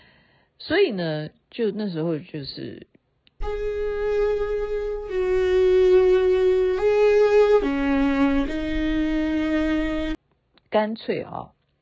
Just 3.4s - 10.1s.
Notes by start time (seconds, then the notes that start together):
3.42 G#4
5.09 F#4
6.78 G#4
7.62 C#4
8.47 D#4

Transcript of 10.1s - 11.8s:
干脆啊，